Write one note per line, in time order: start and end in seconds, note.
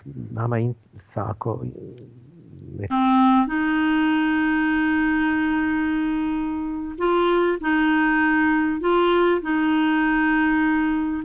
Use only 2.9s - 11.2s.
2.90 3.46 C4
3.46 6.95 D#4
6.98 7.58 F4
7.61 8.80 D#4
8.80 9.41 F4
9.41 11.23 D#4